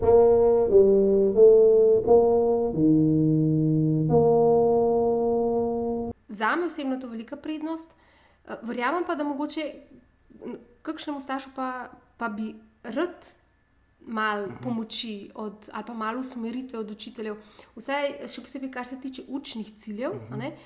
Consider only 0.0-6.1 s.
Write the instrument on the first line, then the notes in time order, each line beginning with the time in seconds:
tuba
0.01 A#3
0.70 G3
1.34 A3
2.06 A#3
2.73 D#3
4.09 A#3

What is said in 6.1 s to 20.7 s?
za me osebno je to velika prednost. Uh, Verjamem pa, da mogoče kakšnemu staršu pa, pa bi rad malo -huh. pomoči od, ali pa malo usmeritve od učiteljev, vsaj še posebej, kar se tiče učnih ciljev, Mhm.